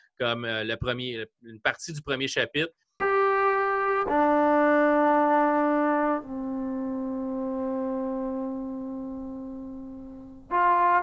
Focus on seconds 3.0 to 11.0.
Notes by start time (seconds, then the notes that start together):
3.00 G4
4.08 D4
6.21 C4
10.50 F4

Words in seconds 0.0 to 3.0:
comme euh, le premier, une partie du premier chapitre.